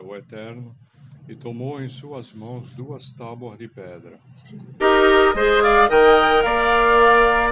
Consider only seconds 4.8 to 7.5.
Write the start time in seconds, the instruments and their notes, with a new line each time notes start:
4.80 bassoon D#4, clarinet G4, oboe A#4, flute D#5
5.34 bassoon G#3, clarinet G#4, oboe C5
5.62 oboe D5, flute F5
5.87 bassoon D#3, clarinet A#4, oboe D#5, flute G5
6.42 bassoon A#3, oboe D5, flute F5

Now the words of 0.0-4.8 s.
o Eterno, e tomou em suas mãos duas tábuas de pedra.